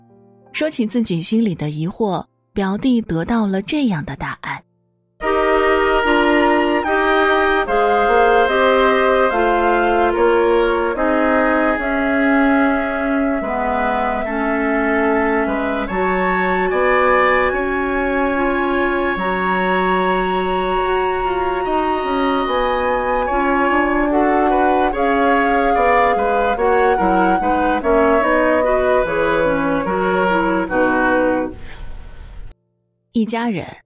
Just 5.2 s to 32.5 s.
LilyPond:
<<
  \new Staff \with { instrumentName = "flute" } { \time 4/4 \tempo 4 = 73 dis''4 ais''4 g''4 f''4 | dis''4 f''4 cis''4 dis''4 | e''1~ | e''4 a''4 gis''2~ |
gis''4 ais''2.~ | ais''4 gis''2 fis''4 | f''2 fis''4. e''8 | dis''4 cis''2 b'4 | }
  \new Staff \with { instrumentName = "oboe" } { \time 4/4 ais'2 dis''4 c''4~ | c''2 ais'4 gis'4~ | gis'2 b'4 a'4~ | a'8 b'8 cis''4 d''4 cis''4~ |
cis''1 | dis''2 cis''4 a'8 b'8 | cis''4 d''8 b'8 cis''8 ais'8 b'8 cis''8~ | cis''8 b'4. ais'4 fis'4 | }
  \new Staff \with { instrumentName = "clarinet" } { \time 4/4 g'4 f'4 g'4 gis'4 | g'4 f'2 dis'4 | cis'2 b4 cis'4~ | cis'4 fis'2. |
f'4 fis'2.~ | fis'2 f'4 fis'4 | gis'2 fis'8 e'8 dis'8 cis'8 | dis'8 fis'8 gis'8 cis'8 fis'8 e'8 dis'4 | }
  \new Staff \with { instrumentName = "bassoon" } { \time 4/4 dis'4 d'4 dis'4 gis8 ais8 | c'4 a4 ais4 c'4 | cis'2 gis4 a4~ | a8 gis8 fis4 b4 cis'4~ |
cis'4 fis2 fis'8 f'8 | dis'8 cis'8 b4 cis'8 d'4. | cis'4 b8 gis8 ais8 fis8 gis8 ais8 | b4 e4 fis4 b,4 | }
>>